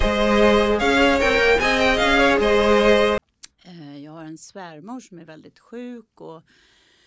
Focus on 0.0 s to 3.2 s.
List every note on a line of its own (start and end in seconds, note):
0.00 0.80 G#3
0.00 1.20 G#4
0.00 0.78 C5
0.00 0.79 D#5
0.78 1.20 C#4
0.78 1.58 C#5
0.78 1.19 F5
1.20 1.38 C4
1.20 1.60 A#4
1.20 1.59 G5
1.38 1.58 A#3
1.59 2.00 C4
1.59 3.18 G#4
1.59 2.19 D#5
1.59 1.79 G#5
1.79 1.97 G5
1.97 2.39 C#4
1.97 2.37 F5
2.19 2.39 C#5
2.39 3.18 G#3
2.39 3.18 C5
2.39 3.18 D#5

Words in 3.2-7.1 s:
Eh, jag har en svärmor som är väldigt sjuk och,